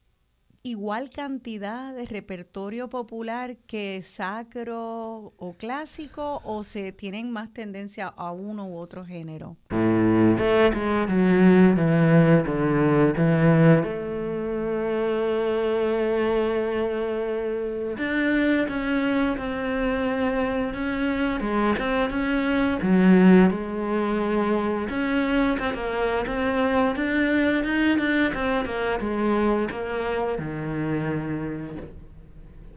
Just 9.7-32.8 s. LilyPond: \new Staff \with { instrumentName = "cello" } { \time 4/4 \tempo 4 = 87 a,4 a8 gis8 fis4 e4 | d4 e4 a2~ | a1 | d'4 cis'4 c'2 |
cis'4 gis8 c'8 cis'4 fis4 | gis2 cis'4 c'16 ais8. | c'4 d'4 dis'8 d'8 c'8 ais8 | gis4 ais4 dis2 | }